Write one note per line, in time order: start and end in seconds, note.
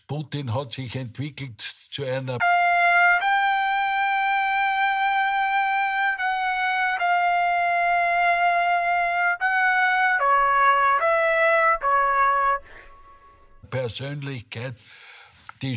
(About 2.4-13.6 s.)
2.40 3.20 F5
3.20 6.18 G5
6.18 6.98 F#5
6.99 9.39 F5
9.40 10.19 F#5
10.19 10.99 C#5
11.00 11.80 E5
11.81 12.61 C#5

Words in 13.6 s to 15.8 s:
Persönlichkeit, die